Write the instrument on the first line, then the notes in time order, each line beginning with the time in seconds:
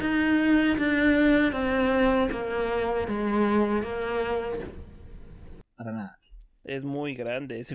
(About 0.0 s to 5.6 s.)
cello
0.00 D#4
0.77 D4
1.52 C4
2.31 A#3
3.07 G#3
3.82 A#3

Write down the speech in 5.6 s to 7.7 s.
para nada. Es muy grande, ese